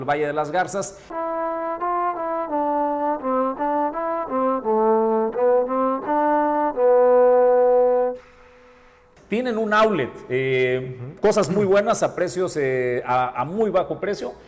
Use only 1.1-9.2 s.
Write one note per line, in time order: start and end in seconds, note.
1.10 1.80 E4
1.80 2.15 F4
2.15 2.49 E4
2.49 3.19 D4
3.20 3.55 C4
3.58 3.92 D4
3.92 4.27 E4
4.28 4.62 C4
4.62 5.33 A3
5.34 5.66 B3
5.66 6.01 C4
6.05 6.74 D4
6.74 8.15 B3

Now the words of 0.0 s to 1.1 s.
Valle de las Garzas.